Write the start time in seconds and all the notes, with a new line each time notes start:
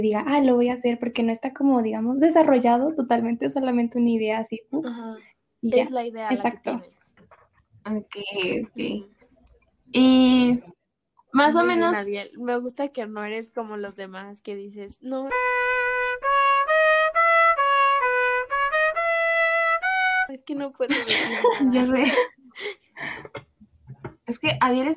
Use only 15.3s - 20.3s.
15.30 B4
16.22 C#5
16.66 D#5
17.14 E5
17.56 C#5
18.00 B4
18.50 C#5
18.71 D#5
18.95 E5
19.81 F#5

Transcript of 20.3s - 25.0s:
es que no puedo decir Yo sé. Es que Adiel es